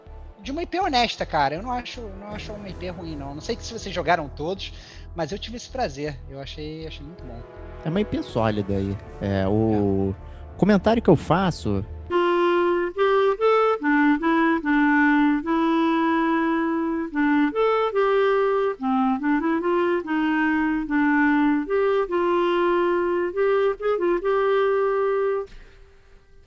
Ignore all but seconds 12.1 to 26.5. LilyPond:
\new Staff \with { instrumentName = "clarinet" } { \time 4/4 \tempo 4 = 144 f'2 g'4 a'4 | d'4 e'4 d'2 | e'1 | d'4 a'4 g'2 |
c'4 d'8 e'8 f'4 dis'4~ | dis'4 d'2 g'4 | f'2. g'4 | gis'8 f'8 g'2. | }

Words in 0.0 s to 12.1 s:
de uma IP honesta, cara. Eu não acho, não acho uma IP ruim, não. Não sei se vocês jogaram todos, mas eu tive esse prazer. Eu achei, achei muito bom. É uma IP sólida aí. É, o é. comentário que eu faço